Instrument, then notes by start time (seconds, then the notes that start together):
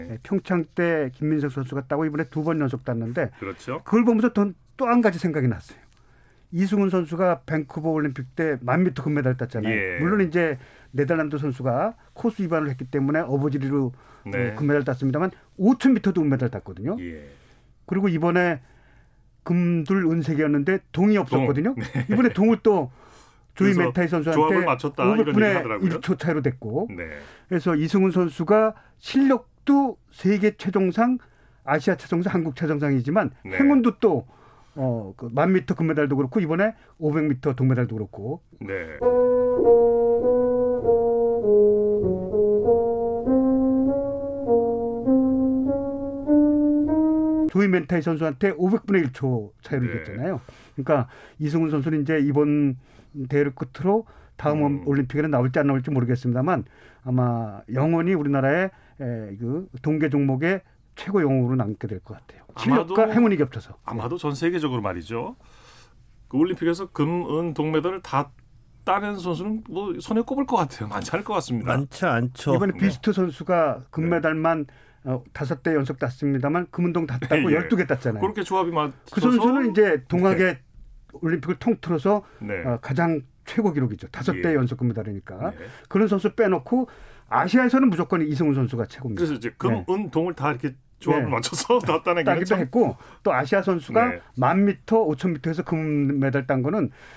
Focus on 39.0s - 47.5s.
tuba
39.01 B3
39.63 A#3
40.21 B3
40.84 A#3
41.41 G#3
42.02 F#3
42.31 G#3
42.64 A#3
43.26 C4
43.85 C#4
44.46 A#3
45.05 C4
45.65 C#4
46.26 D4
46.87 D#4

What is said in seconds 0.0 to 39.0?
에, 평창 때 김민석 선수가 따고 이번에 두 번 연속 땄는데 그렇죠. 그걸 보면서 또 한 가지 생각이 났어요. 이승훈 선수가 밴쿠버 올림픽 때 만 미터 금메달 땄잖아요. 예. 물론 이제 네덜란드 선수가 코스 위반을 했기 때문에 어버지리로 네. 어, 금메달 땄습니다만 5천 미터도 금메달 땄거든요. 예. 그리고 이번에 금둘 은색이었는데 동이 없었거든요. 동. 네. 이번에 동을 또 조이 메타이 선수한테 조합을 맞췄다, 이런 얘기 500분의 하더라고요. 1초 차이로 됐고 네. 그래서 이승훈 선수가 실력도 세계 최종상 아시아 최종상 한국 최종상이지만 네. 행운도 또 어, 그 만 미터 금메달도 그렇고 이번에 500m 동메달도 그렇고 네.